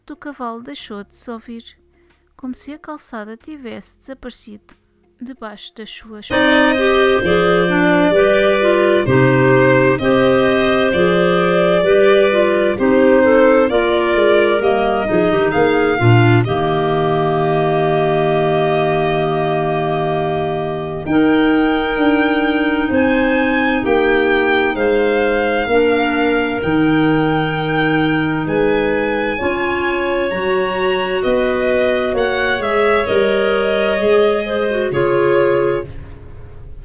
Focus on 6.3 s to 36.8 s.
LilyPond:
<<
  \new Staff \with { instrumentName = "violin" } { \time 4/4 \tempo 4 = 65 dis''4 d''2 c''4 | dis''4 d''2 c''4 | d''4 dis''4 f''4 dis''4~ | dis''1 |
g''2 gis''4 g''4 | f''2 g''2 | gis''2 ais''4 dis''4 | fis''8 e''8 dis''2 cis''4 | }
  \new Staff \with { instrumentName = "clarinet" } { \time 4/4 d''8 c''4. b'4 g'4 | c''2 b'4 g'8 a'8 | ais'4. gis'16 g'16 gis'8 f'8 g'4~ | g'1 |
ais'2 c''4 g'4 | c''4 ais'2. | b'4 cis''2 b'4 | cis''2~ cis''8 c''8 gis'4 | }
  \new Staff \with { instrumentName = "clarinet" } { \time 4/4 dis'8 g'8 gis'8 d'8 g'8 f'8 dis'4 | g'4 gis'4 g'8 f'8 dis'4 | f'4 ais8 dis'4 d'8 ais4~ | ais1 |
dis'1~ | dis'4 d'4 dis'2~ | dis'4 f'4 fis'2~ | fis'8 gis'8 ais'4 gis'8. fis'16 f'4 | }
  \new Staff \with { instrumentName = "tuba" } { \time 4/4 c'4 f4 g4 c4 | c'4 f4 g4 c'4 | ais8 gis8 g8 f16 dis16 ais8 ais,8 dis4~ | dis1 |
dis'4 d'4 c'4 ais4 | gis4 ais4 dis2 | gis4 cis'4 fis4 b4 | ais8 gis8 g4 gis4 cis4 | }
>>